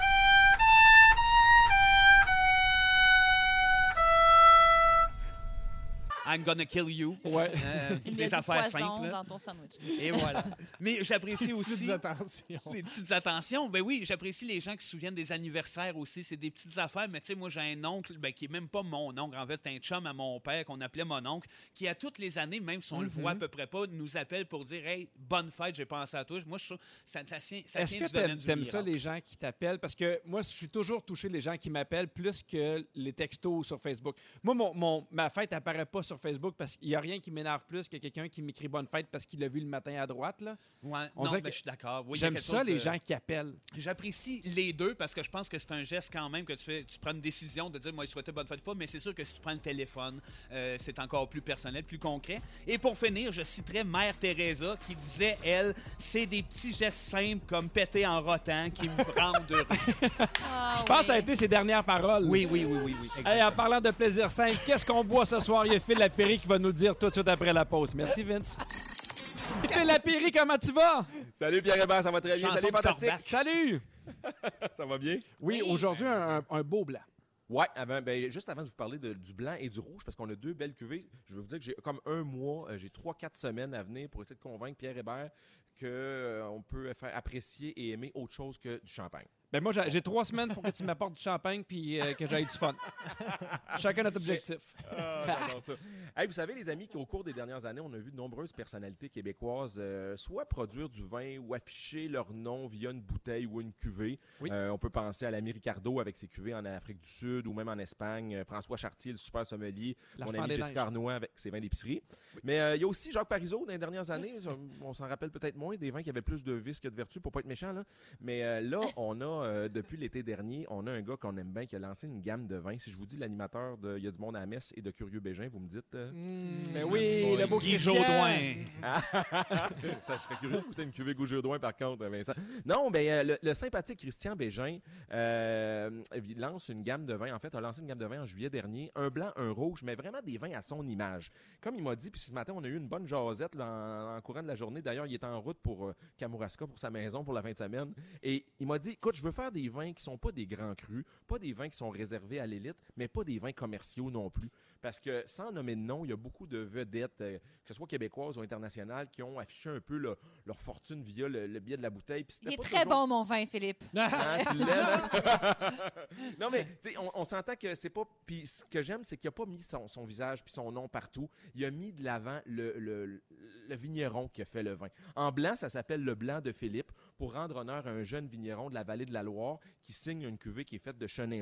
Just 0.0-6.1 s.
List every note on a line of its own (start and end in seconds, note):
0.00 0.56 G5
0.58 1.14 A5
1.16 1.69 A#5
1.69 2.25 G5
2.26 3.94 F#5
3.95 5.07 E5